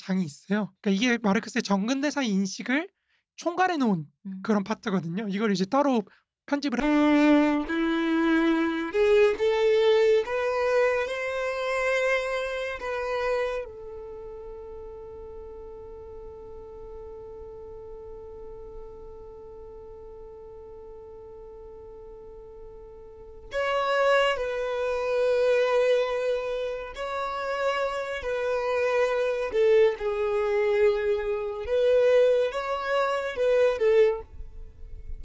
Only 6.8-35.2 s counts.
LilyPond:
\new Staff \with { instrumentName = "violin" } { \time 4/4 \tempo 4 = 70 d'4 e'4. gis'8 a'4 | b'4 c''2 b'4 | a'1~ | a'1~ |
a'2.~ a'8 cis''8~ | cis''8 b'2. cis''8~ | cis''4 b'4. a'8 gis'4~ | gis'4 b'4 cis''4 b'8 a'8 | }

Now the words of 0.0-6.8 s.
장이 있어요. 그러니까 이게 마르크스의 정근대사 인식을 총괄해 놓은 음. 그런 파트거든요. 이걸 이제 따로 편집을